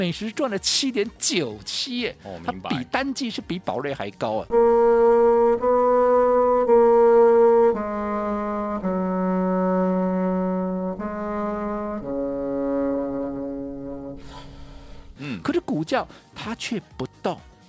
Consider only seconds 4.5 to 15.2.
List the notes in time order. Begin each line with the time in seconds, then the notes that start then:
4.50 A#3
5.59 B3
6.66 A#3
7.73 G#3
8.81 F#3
10.98 G#3
12.00 C#3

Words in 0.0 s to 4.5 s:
美食赚了七点九七耶，它比单季是比宝瑞还高啊。